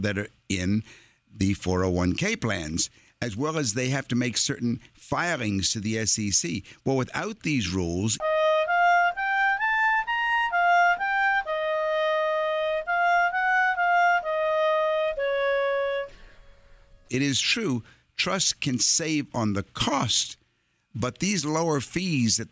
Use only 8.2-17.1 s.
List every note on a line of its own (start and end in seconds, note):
8.20 8.66 D#5
8.66 9.12 F5
9.15 9.58 G5
9.58 10.04 A5
10.06 10.51 A#5
10.51 10.97 F5
10.97 11.43 G5
11.45 12.83 D#5
12.86 13.31 F5
13.31 13.75 F#5
13.75 14.21 F5
14.22 15.14 D#5
15.16 16.08 C#5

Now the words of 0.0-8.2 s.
that are in the 401k plans, as well as they have to make certain filings to the SEC. Well, without these rules,